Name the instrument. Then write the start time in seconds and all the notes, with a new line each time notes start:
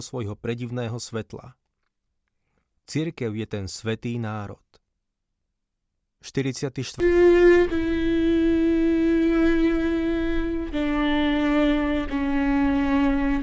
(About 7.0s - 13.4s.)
viola
7.00 F4
7.70 E4
10.72 D4
12.09 C#4